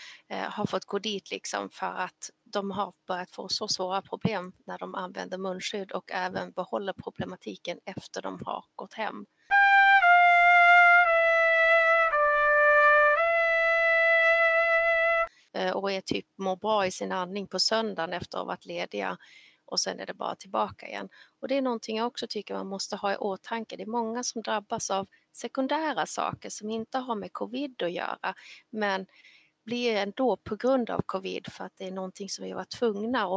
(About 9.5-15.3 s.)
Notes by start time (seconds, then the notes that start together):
9.50 G5
10.01 F5
11.05 E5
12.11 D5
13.16 E5